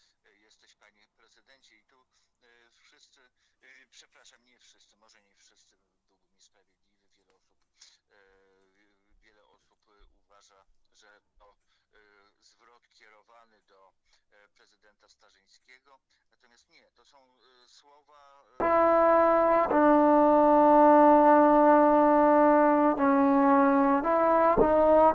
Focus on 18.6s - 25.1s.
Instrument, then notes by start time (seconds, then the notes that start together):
trombone
18.60 E4
19.70 D4
22.97 C#4
24.03 E4
24.60 D#4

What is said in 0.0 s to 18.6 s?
jesteś panie prezydencie i tu wszyscy, przepraszam, nie wszyscy, może nie wszyscy, niesprawiedliwy, wiele osób e, wiele osób e, uważa, że to e, zwrot kierowany do prezydenta Starzyńskiego, natomiast nie, to są słowa,